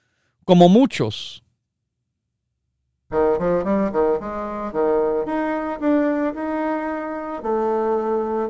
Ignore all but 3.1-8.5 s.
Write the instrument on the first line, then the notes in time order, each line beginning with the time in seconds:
bassoon
3.11 D#3
3.38 F3
3.64 G3
3.92 D#3
4.20 G#3
4.72 D#3
5.25 D#4
5.80 D4
6.34 D#4
7.42 A3